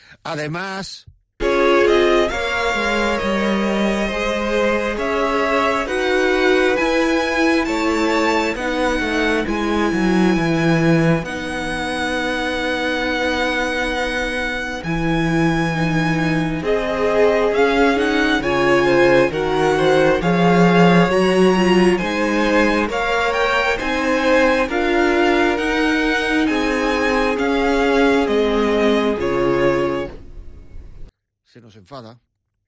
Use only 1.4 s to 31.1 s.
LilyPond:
<<
  \new Staff \with { instrumentName = "violin" } { \time 4/4 \tempo 4 = 67 cis''8 dis''8 f''4 dis''2 | e''4 fis''4 gis''4 a''4 | fis''4 gis''2 fis''4~ | fis''2. gis''4~ |
gis''4 dis''4 f''8 fis''8 gis''4 | fis''4 f''4 ais''4 gis''4 | f''8 g''8 gis''4 f''4 fis''4 | gis''4 f''4 dis''4 cis''4 | }
  \new Staff \with { instrumentName = "violin" } { \time 4/4 gis'4 cis''2 c''4 | cis''4 b'2 cis''4 | b'1~ | b'1~ |
b'4 gis'2 cis''8 c''8 | ais'8 c''8 cis''2 c''4 | cis''4 c''4 ais'2 | gis'1 | }
  \new Staff \with { instrumentName = "viola" } { \time 4/4 f'4 ais'2 gis'4~ | gis'4 fis'4 e'2 | dis'4 e'2 dis'4~ | dis'2. e'4 |
dis'4 gis'4 cis'8 dis'8 f'4 | fis'4 gis'4 fis'8 f'8 dis'4 | ais'4 dis'4 f'4 dis'4~ | dis'4 cis'4 c'4 f'4 | }
  \new Staff \with { instrumentName = "cello" } { \time 4/4 cis'8 c'8 ais8 gis8 g4 gis4 | cis'4 dis'4 e'4 a4 | b8 a8 gis8 fis8 e4 b4~ | b2. e4~ |
e4 c'4 cis'4 cis4 | dis4 f4 fis4 gis4 | ais4 c'4 d'4 dis'4 | c'4 cis'4 gis4 cis4 | }
>>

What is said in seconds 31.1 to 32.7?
se nos enfada.